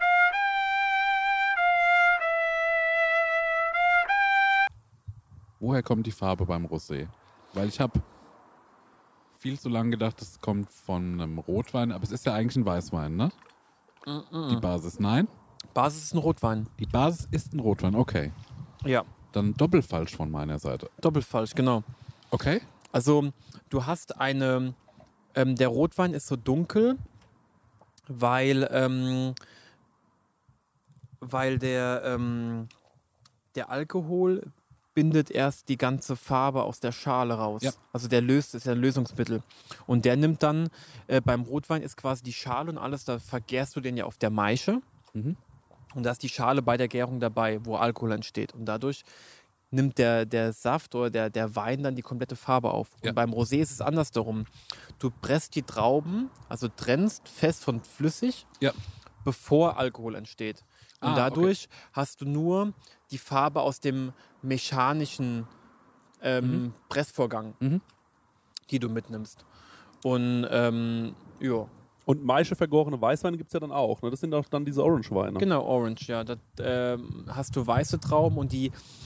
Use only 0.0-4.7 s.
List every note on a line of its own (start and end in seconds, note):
0.00 0.31 F5
0.32 1.56 G5
1.56 2.18 F5
2.20 3.73 E5
3.73 4.04 F5
4.07 4.67 G5